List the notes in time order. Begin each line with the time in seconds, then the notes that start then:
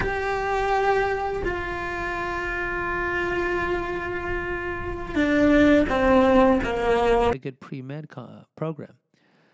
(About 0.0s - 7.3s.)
0.00 G4
1.44 F4
5.15 D4
5.89 C4
6.63 A#3